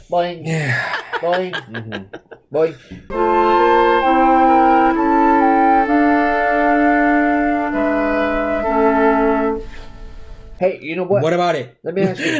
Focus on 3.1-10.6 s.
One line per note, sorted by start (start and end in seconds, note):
3.10 3.56 A3
3.10 4.03 F4
3.10 4.47 C5
3.10 4.00 A5
3.56 4.02 A#3
4.00 4.95 C4
4.00 5.85 E4
4.00 4.93 G5
4.47 4.93 A#4
4.94 5.86 C#4
4.94 7.71 A4
4.94 5.40 A5
5.40 5.86 G5
5.85 8.62 D4
5.85 7.71 D4
5.85 7.71 F5
7.71 8.65 G#3
7.71 8.62 B4
7.71 9.55 E5
8.62 9.59 A3
8.62 9.57 C#4
8.62 9.55 A4